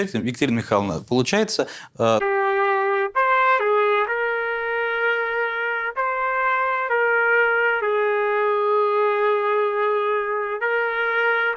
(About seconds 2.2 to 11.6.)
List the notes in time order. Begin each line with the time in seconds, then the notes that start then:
2.20 G4
3.15 C5
3.59 G#4
4.07 A#4
5.95 C5
6.89 A#4
7.81 G#4
10.60 A#4